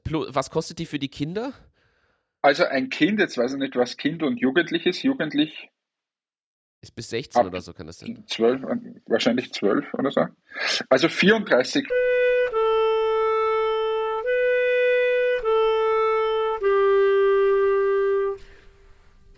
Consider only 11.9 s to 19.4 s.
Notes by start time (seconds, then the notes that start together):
11.90 B4
12.51 A4
14.23 B4
15.42 A4
16.60 G4